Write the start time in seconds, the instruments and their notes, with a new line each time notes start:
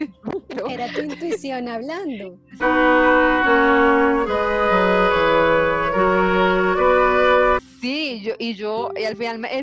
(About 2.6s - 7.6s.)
2.60 bassoon B3, clarinet D#4, oboe F#4, flute B4
3.43 bassoon A#3, clarinet C#4, flute C#5
4.23 bassoon G#3, clarinet G#4, oboe B4
4.29 flute D#5
4.70 bassoon F#3
5.09 bassoon E3, flute C#5
5.92 bassoon F#3, clarinet F#4, oboe A#4
6.75 bassoon B3, oboe B4, flute D5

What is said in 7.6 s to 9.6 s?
Sí, yo, y yo, y al final